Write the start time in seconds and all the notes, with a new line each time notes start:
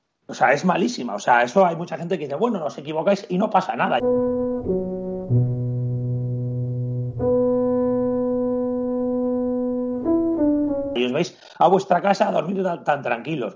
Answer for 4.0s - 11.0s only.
4.00 B3
4.66 F#3
5.29 B2
7.19 B3
10.04 E4
10.37 D4
10.67 C#4